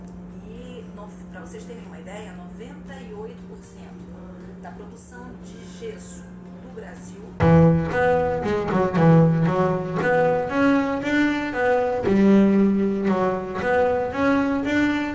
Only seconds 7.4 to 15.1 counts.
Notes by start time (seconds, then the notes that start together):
7.40 E3
7.91 B3
8.43 G#3
8.71 F#3
8.96 E3
9.46 F#3
10.02 B3
10.49 C#4
11.02 D4
11.53 B3
12.06 G3
13.08 F#3
13.61 B3
14.12 C#4
14.64 D4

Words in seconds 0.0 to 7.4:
E, para vocês terem uma ideia, 98% da produção de gesso do Brasil